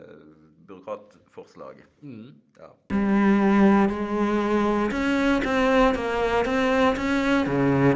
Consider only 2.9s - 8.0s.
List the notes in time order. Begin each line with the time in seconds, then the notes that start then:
2.90 G3
3.89 G#3
4.91 C#4
5.44 C4
5.95 A#3
6.45 C4
6.96 C#4
7.46 C#3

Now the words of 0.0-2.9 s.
byråkratforslag. Ja.